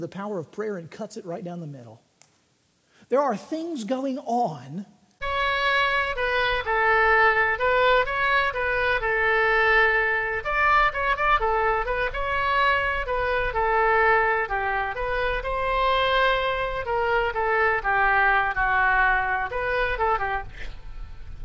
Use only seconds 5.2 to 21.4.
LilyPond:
\new Staff \with { instrumentName = "oboe" } { \time 4/4 \tempo 4 = 126 cis''2 b'4 a'4~ | a'4 b'4 cis''4 b'4 | a'2. d''4 | cis''8 d''8 a'4 b'8 cis''4.~ |
cis''8 b'4 a'2 g'8~ | g'8 b'4 c''2~ c''8~ | c''8 ais'4 a'4 g'4. | fis'2 b'4 a'8 g'8 | }